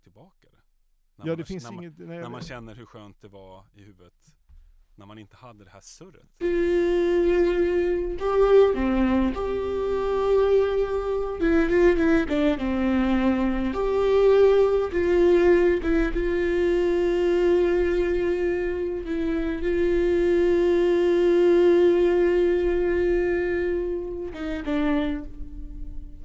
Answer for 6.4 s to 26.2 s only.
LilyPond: \new Staff \with { instrumentName = "viola" } { \time 4/4 \tempo 4 = 102 f'2. g'4 | c'4 g'2.~ | g'8 e'8 f'8 e'8 d'8 c'4.~ | c'8 g'2 f'4. |
e'8 f'2.~ f'8~ | f'4. e'4 f'4.~ | f'1~ | f'2~ f'8 dis'8 d'4 | }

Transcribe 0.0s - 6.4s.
tillbaka det. När ja, man, det finns när inget... Man, nej, när man känner hur skönt det var i huvudet. När man inte hade det här surret.